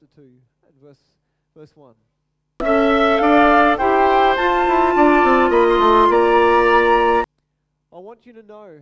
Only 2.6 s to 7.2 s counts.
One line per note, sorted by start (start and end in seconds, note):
2.60 3.19 C#4
2.60 3.80 A4
2.60 3.17 E5
2.60 3.21 E5
3.17 3.78 D4
3.17 3.77 D5
3.17 3.75 F5
3.77 4.36 E4
3.77 4.38 G4
3.77 4.93 C5
3.77 4.35 G5
4.36 4.66 F4
4.36 7.24 F4
4.36 5.51 A5
4.67 4.95 E4
4.95 5.23 D4
4.95 5.50 D5
5.23 5.50 C4
5.50 5.78 A#3
5.50 6.07 D#5
5.50 5.65 B5
5.69 6.12 C6
5.78 6.07 A3
6.09 7.24 A#3
6.09 7.24 D5
6.09 7.24 A#5